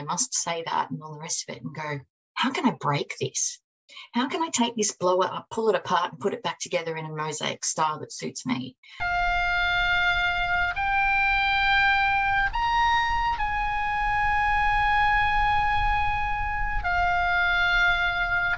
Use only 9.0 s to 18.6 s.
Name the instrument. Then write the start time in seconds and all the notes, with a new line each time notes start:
oboe
9.00 F5
10.75 G5
12.53 A#5
13.38 G#5
16.83 F5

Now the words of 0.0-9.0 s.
I must say that and all the rest of it and go, how can I break this? How can I take this blower up, pull it apart and put it back together in a mosaic style that suits me?